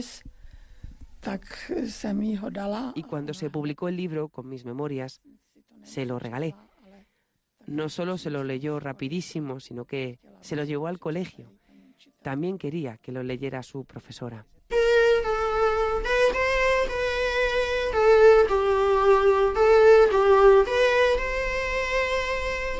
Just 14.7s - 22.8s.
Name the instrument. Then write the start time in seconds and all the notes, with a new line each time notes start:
viola
14.71 A#4
15.23 A4
16.04 B4
16.33 C5
16.88 B4
17.92 A4
18.48 G4
19.55 A4
20.11 G4
20.66 B4
21.17 C5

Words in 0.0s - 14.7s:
y cuando se publicó el libro con mis memorias, se lo regalé. No solo se lo leyó rapidísimo, sino que se lo llevó al colegio. También quería que lo leyera su profesora.